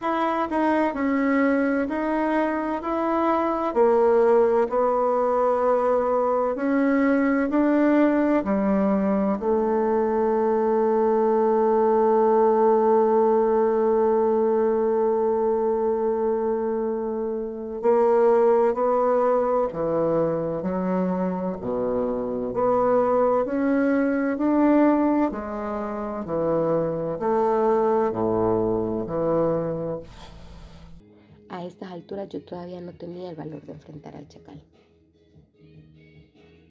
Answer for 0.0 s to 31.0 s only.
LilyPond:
\new Staff \with { instrumentName = "bassoon" } { \time 4/4 \tempo 4 = 64 e'8 dis'8 cis'4 dis'4 e'4 | ais4 b2 cis'4 | d'4 g4 a2~ | a1~ |
a2. ais4 | b4 e4 fis4 b,4 | b4 cis'4 d'4 gis4 | e4 a4 a,4 e4 | }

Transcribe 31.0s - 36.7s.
A estas alturas yo todavía no tenía el valor de enfrentar al chacal.